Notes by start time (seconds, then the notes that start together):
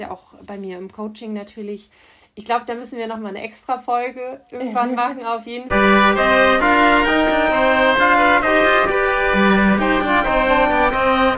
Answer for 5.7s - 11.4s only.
5.70 G3 G4 B4 D5
6.14 C4 C5 D#5
6.59 D4 F4 A#4 F5
7.04 D#4 G5
7.29 D4
7.50 C4 C5
7.99 D4 F4 F5
8.17 B4
8.41 D#4 G4 C5 D#5
8.64 F4
8.86 G4 B4 D5
9.33 G3
9.78 D#4 C5 G5
10.00 D4 F4 D5
10.23 C4 D#4 C5
10.47 D4
10.69 B3 D5
10.89 C4 D#5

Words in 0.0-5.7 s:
ja auch bei mir im Coaching natürlich. Ich glaube, da müssen wir nochmal eine extra Folge irgendwann machen, auf jeden